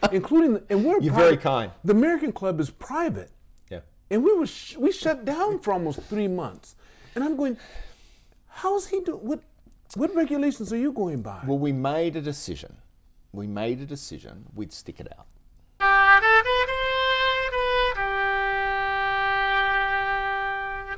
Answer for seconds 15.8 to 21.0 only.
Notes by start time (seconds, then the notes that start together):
15.80 G4
16.21 A4
16.44 B4
16.67 C5
17.51 B4
17.95 G4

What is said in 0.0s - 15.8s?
including, the, and we're You're private- very kind. The American Club is private. Yeah. And we were sh- we shut down for almost three months. And I'm going, how's he doing? What, what regulations are you going by? Well, we made a decision. We made a decision. We'd stick it out.